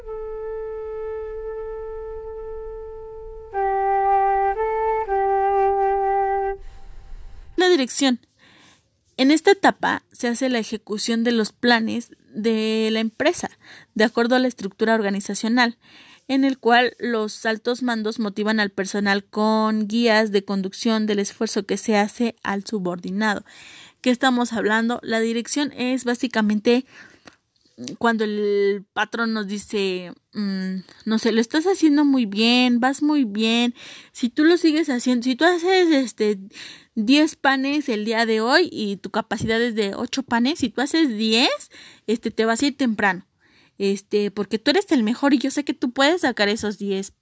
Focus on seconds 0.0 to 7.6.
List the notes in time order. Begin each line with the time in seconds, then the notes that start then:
0.00 A4
3.52 G4
4.55 A4
5.06 G4